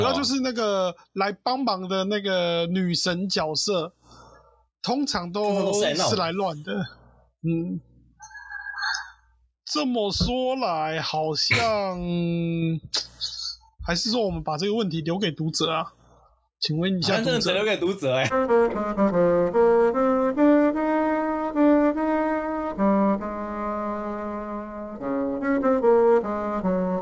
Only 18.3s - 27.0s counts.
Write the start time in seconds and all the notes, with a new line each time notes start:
18.30 C4
18.47 A#3
18.74 G#3
18.96 G3
19.11 F3
19.52 A#3
19.92 C4
20.35 D4
20.73 D#4
21.54 D4
21.94 D#4
22.77 G3
23.19 G#3
24.99 C#3
25.40 C#4
25.61 C4
25.81 A#3
26.22 G#3
26.62 F#3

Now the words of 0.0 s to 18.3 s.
主要就是那个来帮忙的那个女神角色，通常都是来乱的。嗯，这么说来，好像还是说我们把这个问题留给读者啊？请问一下，只留给读者哎。